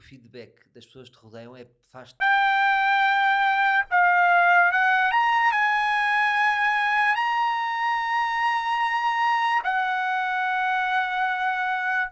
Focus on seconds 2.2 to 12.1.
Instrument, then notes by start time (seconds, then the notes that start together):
trumpet
2.20 G5
3.90 F5
4.71 F#5
5.11 A#5
5.51 G#5
7.15 A#5
9.63 F#5